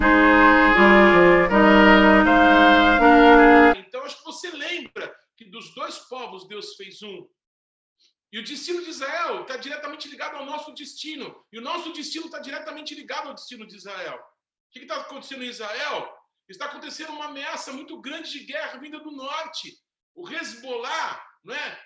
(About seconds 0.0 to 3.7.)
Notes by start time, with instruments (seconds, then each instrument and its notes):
0.00 bassoon G#3, clarinet D#4, oboe G#4, flute C5
0.74 bassoon G3, clarinet F4, flute D5
1.12 bassoon F3
1.49 bassoon G3, clarinet D#4, oboe A#4, flute D#5
2.24 bassoon G#3, oboe C5, flute F5
2.98 bassoon A#3, clarinet D4, oboe A#4
3.37 oboe G#4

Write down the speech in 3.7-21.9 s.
Então acho que você lembra que dos dois povos Deus fez um. E o destino de Israel está diretamente ligado ao nosso destino. E o nosso destino está diretamente ligado ao destino de Israel. O que está acontecendo em Israel? Está acontecendo uma ameaça muito grande de guerra vinda do norte. O Hezbollah é?